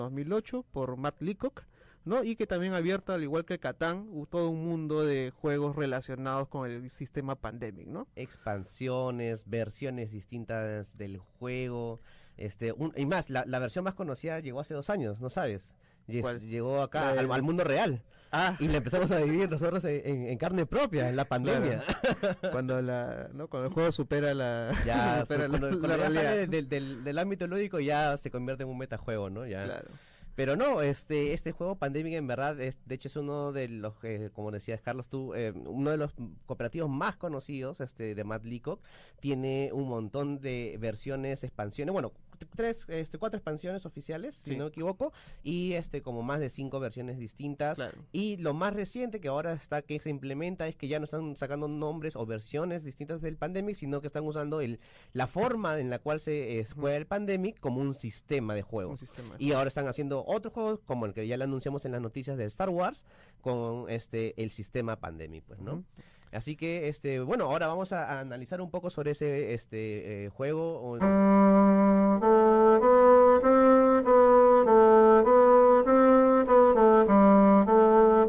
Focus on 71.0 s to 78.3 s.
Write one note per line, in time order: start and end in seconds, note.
71.00 72.20 G3
72.20 72.80 A3
72.80 73.40 B3
73.42 74.02 C4
74.04 74.65 B3
74.65 75.23 A3
75.23 75.84 B3
75.85 76.45 C4
76.47 76.74 B3
76.74 77.04 A3
77.07 77.65 G3
77.65 78.26 A3